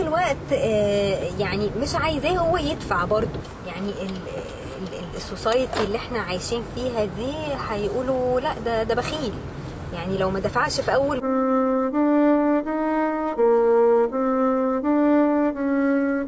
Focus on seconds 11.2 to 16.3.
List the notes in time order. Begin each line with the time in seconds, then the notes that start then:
11.20 C4
11.91 D4
12.64 D#4
13.36 A#3
14.10 C4
14.82 D4
15.53 C#4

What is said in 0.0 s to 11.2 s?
الوقت آه، يعني مش عايزاه هو يدفع برضو. يعني ال- ال- ال- السوسايتي اللي إحنا عايشين فيها دي هيقولوا لا ده ده بخيل. يعني لو ما دفعش في أول